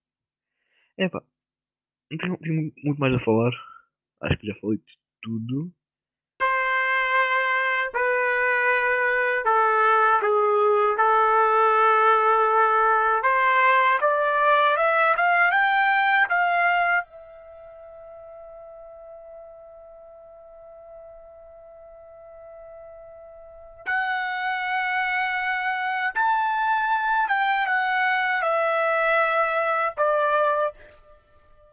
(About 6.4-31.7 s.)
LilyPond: \new Staff \with { instrumentName = "trumpet" } { \time 4/4 \tempo 4 = 79 c''2 b'2 | a'4 gis'4 a'2~ | a'4 c''4 d''4 e''8 f''8 | g''4 f''4 e''2~ |
e''1~ | e''2. fis''4~ | fis''2 a''4. g''8 | fis''4 e''2 d''4 | }